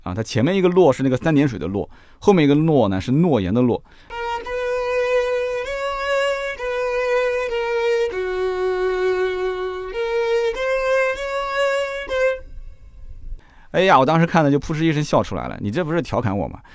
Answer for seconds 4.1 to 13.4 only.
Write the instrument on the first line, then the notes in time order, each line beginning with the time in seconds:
violin
4.10 A#4
4.45 B4
5.64 C#5
6.57 B4
7.48 A#4
8.11 F#4
9.92 A#4
10.55 C5
11.15 C#5
12.08 C5